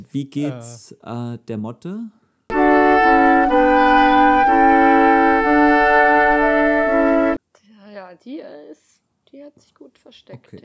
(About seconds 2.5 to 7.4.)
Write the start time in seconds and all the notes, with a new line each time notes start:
2.50 D4 F#4 A4 F#5
2.99 C#4 E4
3.46 B3 D4 B4 G5
4.45 C#4 E4 A4
5.42 D4 F#5
6.40 E5
6.85 C#4 E4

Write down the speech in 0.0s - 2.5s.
Wie geht's äh, der Motte?